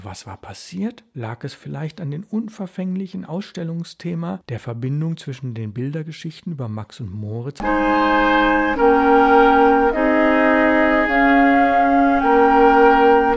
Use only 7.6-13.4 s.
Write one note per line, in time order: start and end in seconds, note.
7.60 8.75 G#3
7.60 8.74 D#4
7.60 8.77 C5
7.60 8.76 G#5
8.74 9.93 A#3
8.74 9.90 C#4
8.74 9.92 A#4
8.74 9.91 G5
9.91 11.07 C4
9.91 11.08 D#4
9.91 12.22 G#4
9.91 11.07 D#5
11.07 12.22 C#4
11.07 13.36 C#4
11.07 12.19 F5
12.19 13.36 A#3
12.19 13.36 A#4
12.19 13.35 G5